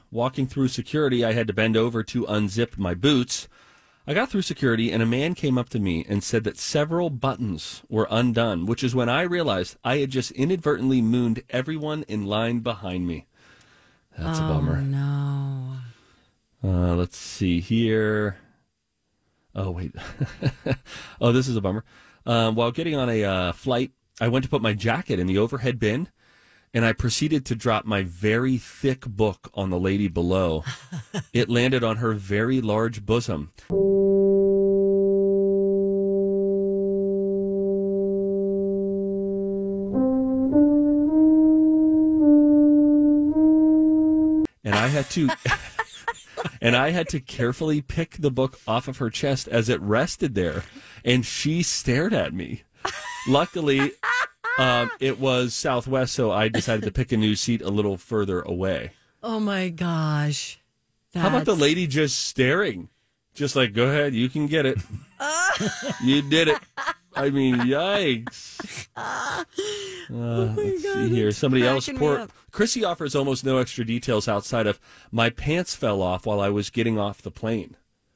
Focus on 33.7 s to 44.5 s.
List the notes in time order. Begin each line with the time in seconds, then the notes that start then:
33.70 G3
39.93 C4
40.51 D4
41.06 D#4
42.20 D4
43.31 D#4